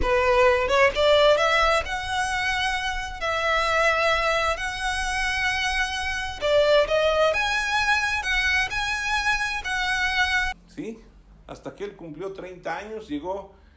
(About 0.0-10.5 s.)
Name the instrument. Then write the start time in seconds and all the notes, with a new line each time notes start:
violin
0.02 B4
0.68 C#5
0.95 D5
1.37 E5
1.85 F#5
3.20 E5
4.56 F#5
6.41 D5
6.87 D#5
7.33 G#5
8.23 F#5
8.70 G#5
9.64 F#5